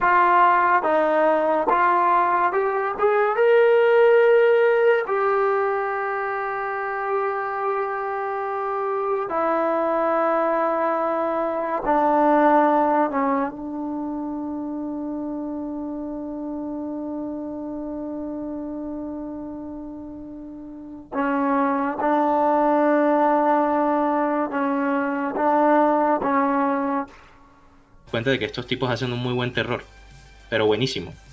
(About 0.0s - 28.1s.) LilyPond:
\new Staff \with { instrumentName = "trombone" } { \time 4/4 \tempo 4 = 71 f'4 dis'4 f'4 g'8 gis'8 | ais'2 g'2~ | g'2. e'4~ | e'2 d'4. cis'8 |
d'1~ | d'1~ | d'4 cis'4 d'2~ | d'4 cis'4 d'4 cis'4 | }